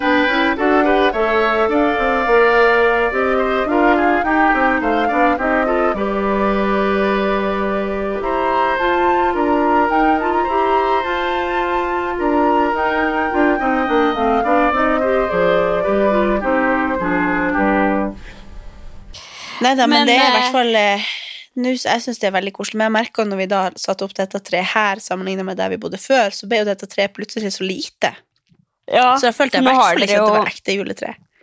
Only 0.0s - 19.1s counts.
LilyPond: <<
  \new Staff \with { instrumentName = "flute" } { \time 4/4 \tempo 4 = 106 g''4 fis''4 e''4 f''4~ | f''4. dis''4 f''4 g''8~ | g''8 f''4 dis''4 d''4.~ | d''2~ d''8 ais''4 a''8~ |
a''8 ais''4 g''8 a''16 ais''4~ ais''16 a''8~ | a''4. ais''4 g''4.~ | g''4 f''4 dis''4 d''4~ | d''4 c''2 b'4 | }
  \new Staff \with { instrumentName = "oboe" } { \time 4/4 b'4 a'8 b'8 cis''4 d''4~ | d''2 c''8 ais'8 gis'8 g'8~ | g'8 c''8 d''8 g'8 a'8 b'4.~ | b'2~ b'8 c''4.~ |
c''8 ais'2 c''4.~ | c''4. ais'2~ ais'8 | dis''4. d''4 c''4. | b'4 g'4 gis'4 g'4 | }
  \new Staff \with { instrumentName = "clarinet" } { \time 4/4 d'8 e'8 fis'8 g'8 a'2 | ais'4. g'4 f'4 dis'8~ | dis'4 d'8 dis'8 f'8 g'4.~ | g'2.~ g'8 f'8~ |
f'4. dis'8 f'8 g'4 f'8~ | f'2~ f'8 dis'4 f'8 | dis'8 d'8 c'8 d'8 dis'8 g'8 gis'4 | g'8 f'8 dis'4 d'2 | }
  \new Staff \with { instrumentName = "bassoon" } { \time 4/4 b8 cis'8 d'4 a4 d'8 c'8 | ais4. c'4 d'4 dis'8 | c'8 a8 b8 c'4 g4.~ | g2~ g8 e'4 f'8~ |
f'8 d'4 dis'4 e'4 f'8~ | f'4. d'4 dis'4 d'8 | c'8 ais8 a8 b8 c'4 f4 | g4 c'4 f4 g4 | }
>>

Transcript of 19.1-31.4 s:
Nei da, men, Men, det er i eh, hvert fall eh, nå, Jeg syns det er veldig koselig. Men jeg merka når vi da satte opp dette treet her sammenlignet med der vi bodde før, så ble jo dette treet plutselig så lite. Ja, Så jeg følte jeg i hvert fall ikke at det var ekte juletre.